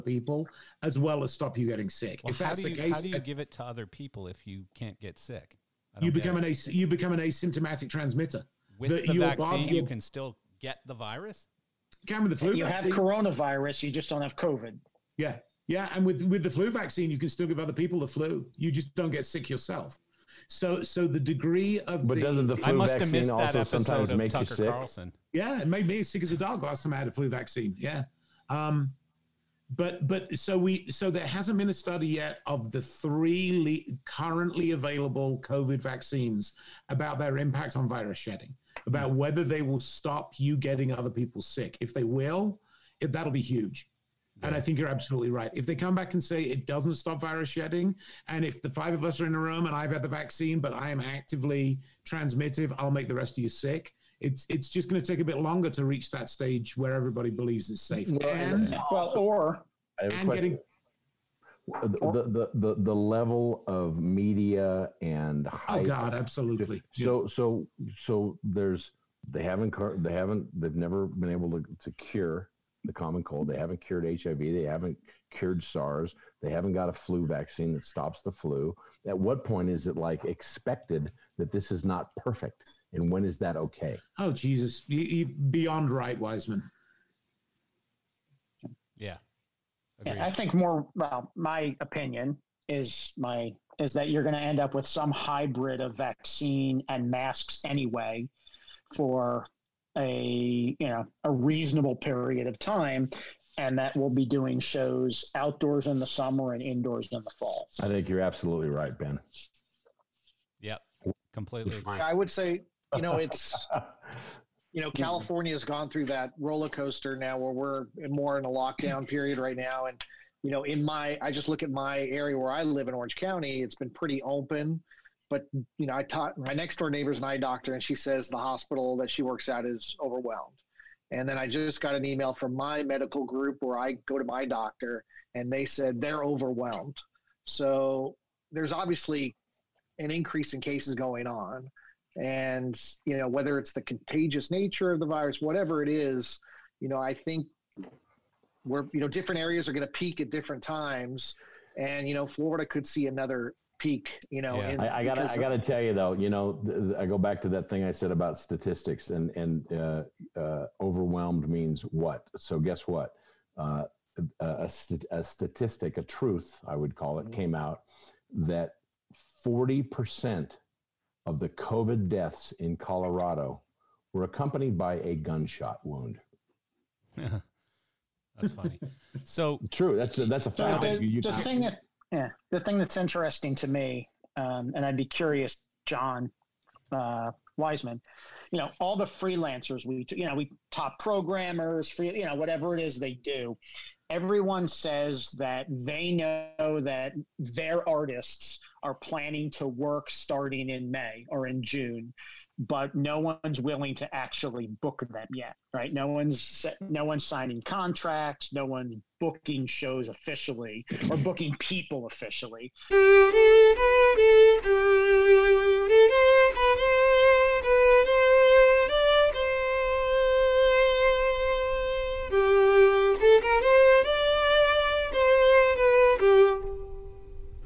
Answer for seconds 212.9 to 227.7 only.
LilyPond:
\new Staff \with { instrumentName = "violin" } { \time 4/4 \tempo 4 = 140 g'4 a'4 b'4 a'4 | g'2. a'8 c''8~ | c''8 b'8 c''2 b'4 | c''2 d''4 c''4~ |
c''1~ | c''2 g'2 | a'8 ais'8 c''4 d''2~ | d''8 c''4. b'4 g'4 | }